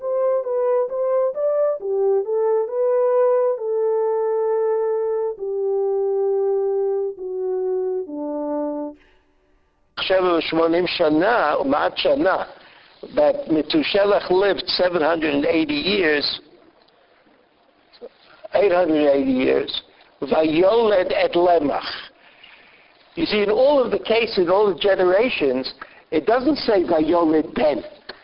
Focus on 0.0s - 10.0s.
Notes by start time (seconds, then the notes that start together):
0.00 C5
0.44 B4
0.89 C5
1.34 D5
1.80 G4
2.24 A4
2.67 B4
3.57 A4
5.37 G4
7.17 F#4
8.06 D4